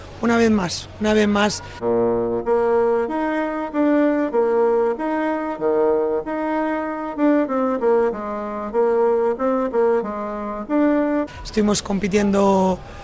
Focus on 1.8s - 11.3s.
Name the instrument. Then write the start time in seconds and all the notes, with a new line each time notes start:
bassoon
1.80 A#2
2.45 A#3
3.07 D#4
3.72 D4
4.31 A#3
4.98 D#4
5.58 D#3
6.25 D#4
7.16 D4
7.47 C4
7.80 A#3
8.12 G#3
8.72 A#3
9.38 C4
9.71 A#3
10.02 G#3
10.68 D4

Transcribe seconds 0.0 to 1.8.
una vez más, una vez más